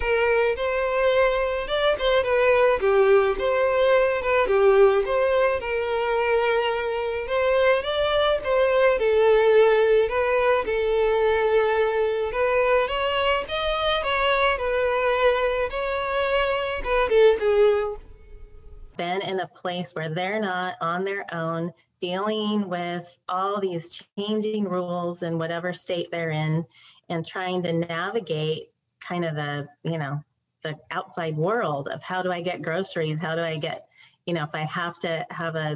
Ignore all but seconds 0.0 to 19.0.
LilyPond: \new Staff \with { instrumentName = "violin" } { \time 4/4 \tempo 4 = 107 ais'4 c''2 d''8 c''8 | b'4 g'4 c''4. b'8 | g'4 c''4 ais'2~ | ais'4 c''4 d''4 c''4 |
a'2 b'4 a'4~ | a'2 b'4 cis''4 | dis''4 cis''4 b'2 | cis''2 b'8 a'8 gis'4 | }